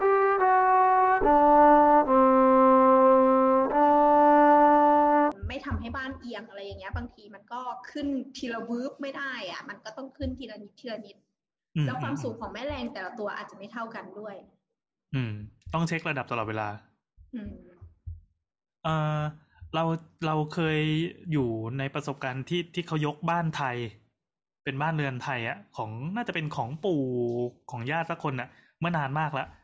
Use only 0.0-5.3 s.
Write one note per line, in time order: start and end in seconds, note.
0.00 0.39 G4
0.39 1.21 F#4
1.23 2.05 D4
2.05 3.69 C4
3.70 5.32 D4